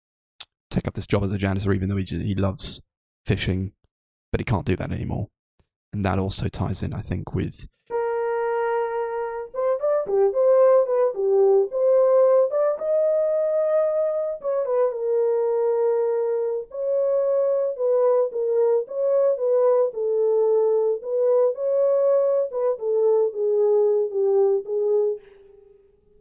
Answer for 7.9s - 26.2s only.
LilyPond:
\new Staff \with { instrumentName = "horn" } { \time 4/4 \tempo 4 = 111 ais'2. c''8 d''8 | g'8 c''4 b'8 g'4 c''4~ | c''8 d''8 dis''2. | cis''8 b'8 ais'2.~ |
ais'16 cis''2 b'4 ais'8.~ | ais'16 cis''4 b'4 a'4.~ a'16~ | a'16 b'4 cis''4.~ cis''16 b'8 a'8~ | a'8 gis'4. g'4 gis'4 | }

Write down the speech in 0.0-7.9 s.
take up this job as a janitor even though he, he loves fishing but he can't do that anymore and that also ties in i think with